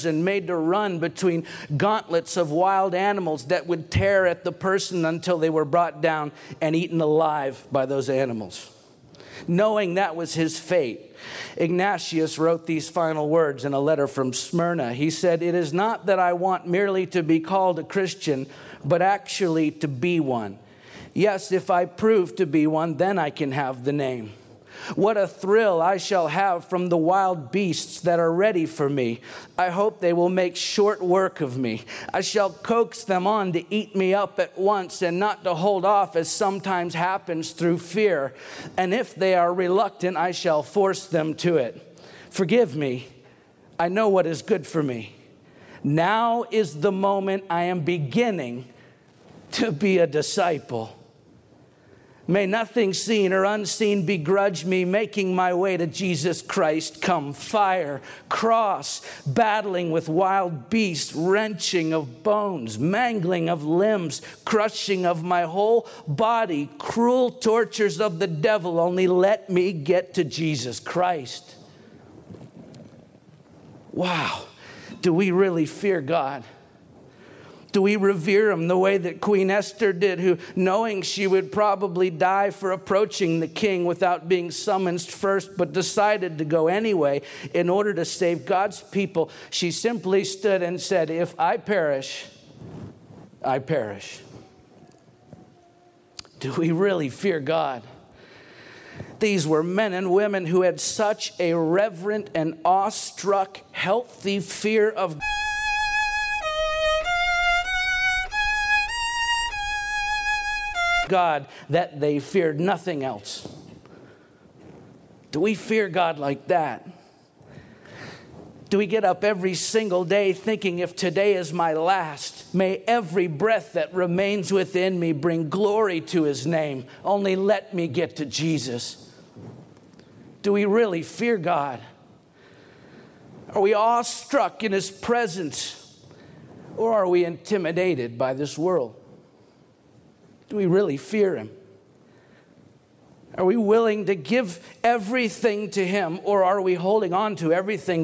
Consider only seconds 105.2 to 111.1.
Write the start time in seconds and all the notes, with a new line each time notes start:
105.20 G#5
106.41 D#5
107.04 F5
107.64 F#5
108.31 G#5
108.88 A#5
109.50 G#5
110.74 F5